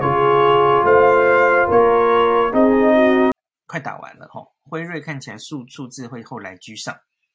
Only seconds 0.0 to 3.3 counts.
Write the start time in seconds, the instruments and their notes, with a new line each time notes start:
0.00 tuba C#3, trombone F4, horn G#4, trumpet C#5
0.83 tuba A3, horn C5, trumpet F5
1.67 tuba A#3, horn A#4, trumpet C#5
2.51 tuba C4, trombone D#4, horn G#4, trumpet D#5
2.94 horn F#4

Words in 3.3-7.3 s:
快打完了哈。辉瑞看起来数数字会后来居上。